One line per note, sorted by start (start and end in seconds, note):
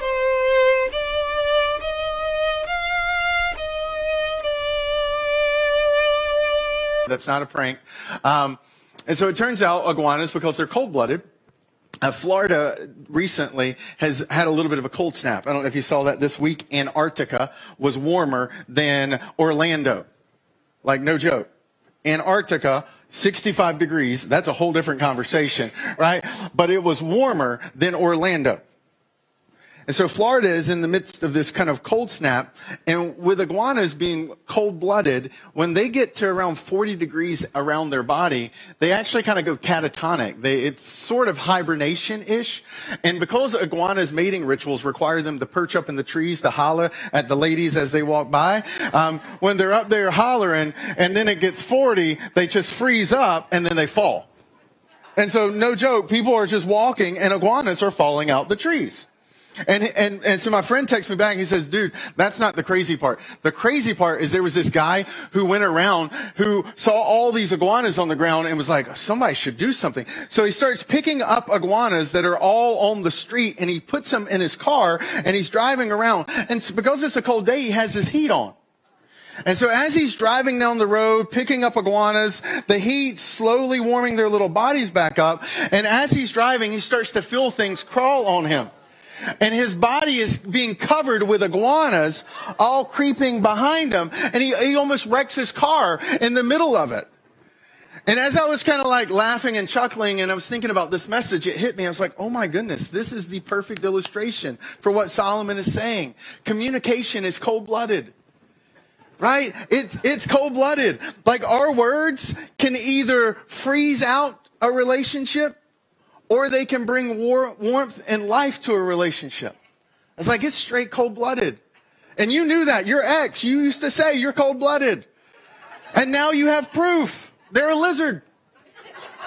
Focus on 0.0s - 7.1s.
0.00 0.88 C5
0.91 1.80 D5
1.80 2.66 D#5
2.66 3.54 F5
3.57 4.42 D#5
4.42 7.07 D5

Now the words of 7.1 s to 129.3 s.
That's not a prank." Um, and so it turns out iguanas, because they're cold-blooded, uh, Florida recently has had a little bit of a cold snap. I don't know if you saw that this week. Antarctica was warmer than Orlando. Like, no joke. Antarctica, 65 degrees. That's a whole different conversation, right? But it was warmer than Orlando. And so Florida is in the midst of this kind of cold snap. And with iguanas being cold blooded, when they get to around 40 degrees around their body, they actually kind of go catatonic. They, it's sort of hibernation ish. And because iguanas' mating rituals require them to perch up in the trees to holler at the ladies as they walk by, um, when they're up there hollering and then it gets 40, they just freeze up and then they fall. And so, no joke, people are just walking and iguanas are falling out the trees. And, and, and so my friend texts me back. He says, dude, that's not the crazy part. The crazy part is there was this guy who went around who saw all these iguanas on the ground and was like, somebody should do something. So he starts picking up iguanas that are all on the street and he puts them in his car and he's driving around. And because it's a cold day, he has his heat on. And so as he's driving down the road, picking up iguanas, the heat slowly warming their little bodies back up. And as he's driving, he starts to feel things crawl on him and his body is being covered with iguanas all creeping behind him. And he, he almost wrecks his car in the middle of it. And as i was kind of like laughing and chuckling and i was thinking about this message it hit me. I was like oh my goodness this is the perfect illustration for what solomon is saying. Communication is cold-blooded. Right? It's, it's cold-blooded. Like our words can either freeze out a relationship or they can bring war, warmth and life to a relationship. It's like it's straight cold blooded. And you knew that. Your ex, you used to say you're cold blooded. And now you have proof. They're a lizard.